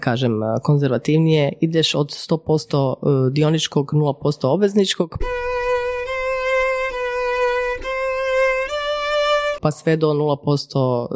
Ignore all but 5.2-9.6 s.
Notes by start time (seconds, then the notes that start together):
5.22 B4
6.05 C5
6.91 B4
7.83 C5
8.68 D5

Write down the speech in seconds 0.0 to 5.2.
kažem, konzervativnije, ideš od 100% e, dioničkog, 0% obvezničkog,